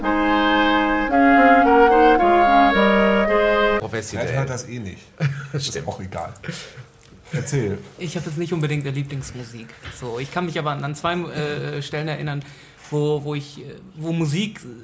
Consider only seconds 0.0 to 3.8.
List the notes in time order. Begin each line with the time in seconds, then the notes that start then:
0.00 G#3 D#4 C5 G#5
1.07 C#4 G#4 F5
1.36 C4
1.64 A#3 A#4 F#5
1.90 D#4 C5
2.17 G#3 F4 C#5 F5
2.46 C#4
2.71 G3 A#4 D#5
3.26 G#3 G#4 C5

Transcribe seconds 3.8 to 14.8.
professionell. hört das eh nicht. Das ist auch egal. Erzähl. ich habe jetzt nicht unbedingt eine Lieblingsmusik. So, ich kann mich aber an zwei äh, Stellen erinnern, wo, wo ich, äh, wo Musik